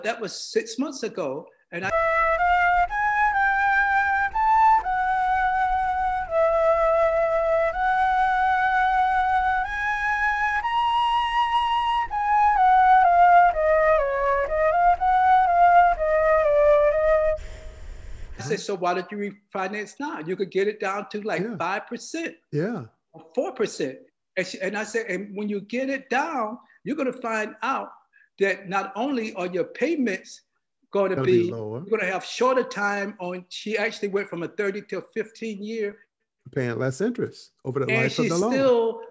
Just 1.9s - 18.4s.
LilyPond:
\new Staff \with { instrumentName = "flute" } { \time 4/4 \tempo 4 = 124 e''4 f''4 gis''4 g''4~ | g''4 a''4 fis''2~ | fis''4 e''2. | fis''1 |
gis''2 ais''2~ | ais''4 gis''4 fis''4 f''4 | dis''4 cis''4 dis''8 f''8 fis''4 | f''4 dis''4 d''4 dis''4 | }